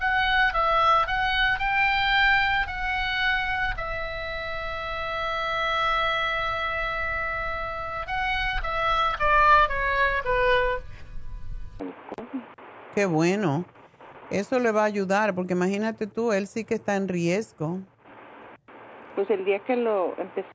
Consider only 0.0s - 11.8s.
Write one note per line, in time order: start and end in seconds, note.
0.00 0.53 F#5
0.53 1.07 E5
1.07 1.59 F#5
1.59 2.67 G5
2.67 3.75 F#5
3.77 8.07 E5
8.07 8.61 F#5
8.62 9.16 E5
9.19 9.68 D5
9.68 10.22 C#5
10.24 10.78 B4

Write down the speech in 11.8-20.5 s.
el COVID. Qué bueno. Eso le va a ayudar, porque imagínate tú, él sí que está en riesgo pues el día que lo empezó